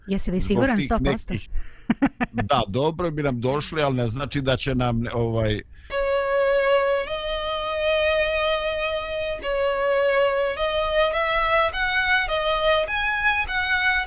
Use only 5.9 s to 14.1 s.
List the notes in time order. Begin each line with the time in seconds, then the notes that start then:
5.90 C#5
7.06 D#5
9.42 C#5
10.56 D#5
11.12 E5
11.73 F#5
12.28 D#5
12.87 G#5
13.48 F#5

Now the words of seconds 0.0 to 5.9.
Jesi li siguran 100%? Nekih, da, dobro bi nam došli, ali ne znači da će nam ovaj,